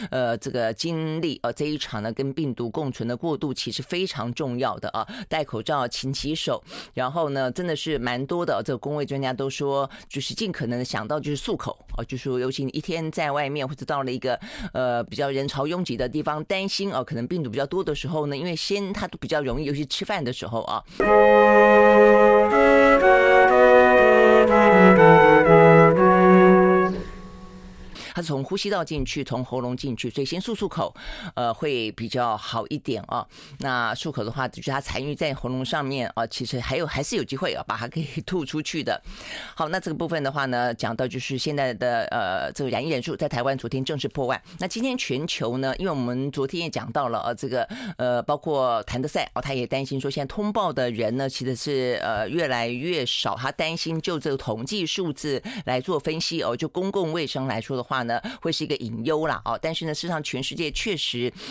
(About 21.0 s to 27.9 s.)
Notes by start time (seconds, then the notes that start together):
21.00 G#3 G#4 C5 D#5
22.51 C#4 C#5 E5
22.97 A#3 F#4 F#5
23.48 B3 B4 D#5
23.98 A3
24.46 G#3 G#4 E5
24.72 F#3
24.94 E3 A4 F#5
25.21 D#3
25.44 E3 G#4 E5
25.94 F#3 F#4 C#5